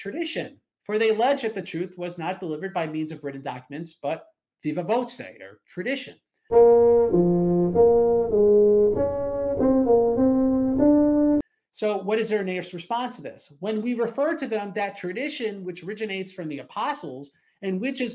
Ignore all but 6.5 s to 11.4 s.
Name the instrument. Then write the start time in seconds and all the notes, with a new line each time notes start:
tuba
6.51 A#3
7.12 F3
7.74 A#3
8.30 G#3
8.95 C#4
9.59 C4
9.85 A#3
10.16 C4
10.79 D4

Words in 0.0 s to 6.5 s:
tradition. For they allege that the truth was not delivered by means of written documents, but viva voce, or tradition.